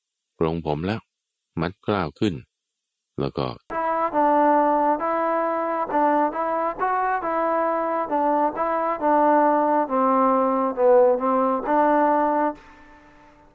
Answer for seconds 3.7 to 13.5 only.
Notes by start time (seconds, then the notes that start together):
3.70 E4
4.12 D4
4.99 E4
5.91 D4
6.31 E4
6.80 F#4
7.22 E4
8.08 D4
8.55 E4
8.99 D4
9.88 C4
10.75 B3
11.18 C4
11.66 D4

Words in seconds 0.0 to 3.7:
ปรงผมแล้วมัดกล้าวขึ้นแล้วก็